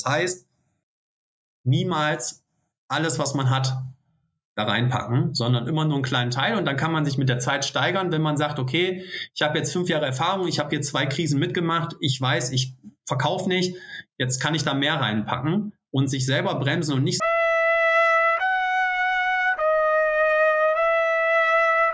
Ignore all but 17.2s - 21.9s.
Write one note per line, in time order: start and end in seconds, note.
17.20 18.38 E5
18.39 19.56 F#5
19.57 20.75 D#5
20.75 21.92 E5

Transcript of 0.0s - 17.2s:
heißt, niemals alles, was man hat, da reinpacken, sondern immer nur einen kleinen Teil und dann kann man sich mit der Zeit steigern, wenn man sagt, okay, ich habe jetzt fünf Jahre Erfahrung, ich habe hier zwei Krisen mitgemacht, ich weiß, ich verkaufe nicht, jetzt kann ich da mehr reinpacken und sich selber bremsen und nicht